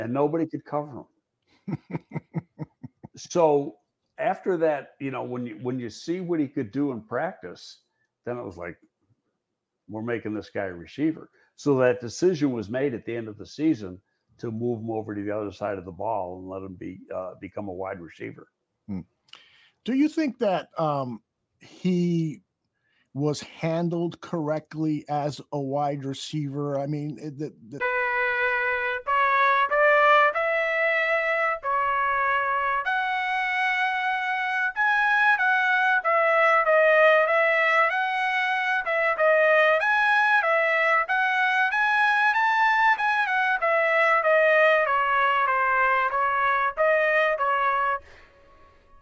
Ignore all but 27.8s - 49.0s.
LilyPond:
\new Staff \with { instrumentName = "trumpet" } { \time 4/4 \tempo 4 = 95 b'2 cis''4 d''4 | e''2 cis''2 | fis''2. gis''4 | fis''4 e''4 dis''4 e''4 |
fis''4. e''8 dis''4 gis''4 | e''4 fis''4 gis''4 a''4 | gis''8 fis''8 e''4 dis''4 cis''4 | c''4 cis''4 dis''4 cis''4 | }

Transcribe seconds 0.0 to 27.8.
and nobody could cover him. so after that, you know, when you when you see what he could do in practice, then it was like, we're making this guy a receiver. So that decision was made at the end of the season to move him over to the other side of the ball and let him be uh, become a wide receiver. Hmm. Do you think that um, he was handled correctly as a wide receiver? I mean, the the